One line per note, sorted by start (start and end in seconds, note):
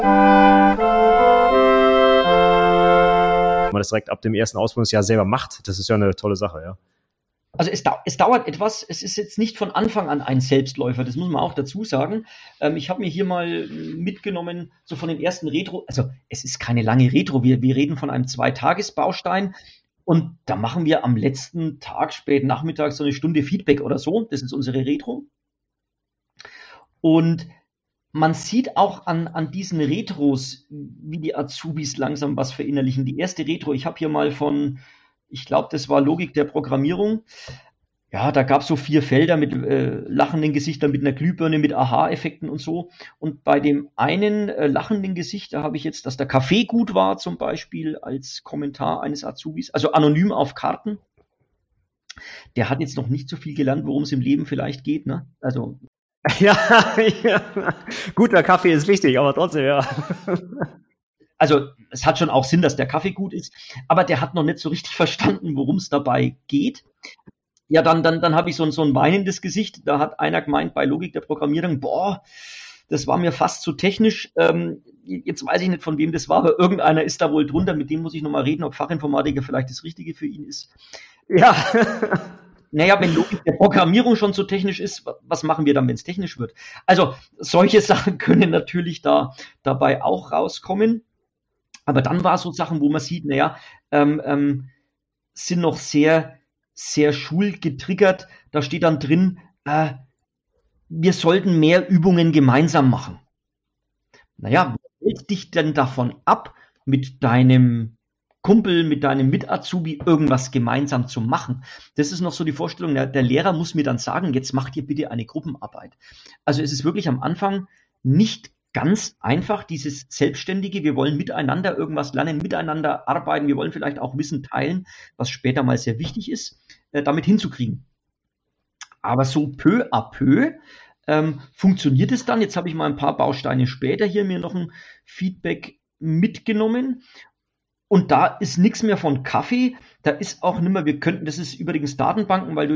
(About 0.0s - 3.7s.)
0.00 0.75 G3
0.00 0.76 D4
0.00 0.76 B4
0.00 0.74 G5
0.75 1.12 A3
0.75 1.50 A4
0.75 3.72 C5
0.75 1.51 F5
1.16 1.48 B3
1.48 2.23 C4
1.48 2.24 G4
1.48 2.22 E5
2.22 3.71 F3
2.22 3.72 A4
2.22 3.70 F5